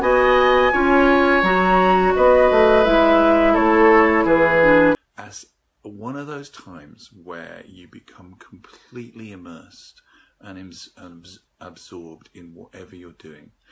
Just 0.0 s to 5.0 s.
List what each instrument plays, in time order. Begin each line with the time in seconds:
0.00 bassoon B3, clarinet F#4, oboe D#5, flute G#5
0.72 bassoon C#4, clarinet F4, oboe C#5
1.42 bassoon F#3, clarinet F#4, flute A#5
2.14 bassoon B3, oboe B4, flute D#5
2.50 bassoon A3
2.84 bassoon G#3, clarinet E4, flute E5
3.53 bassoon A3, oboe A4, flute C#5
4.25 bassoon E3, oboe G#4, flute B4
4.61 clarinet D4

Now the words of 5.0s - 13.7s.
as one of those times where you become completely immersed and, absorbed in whatever you're doing.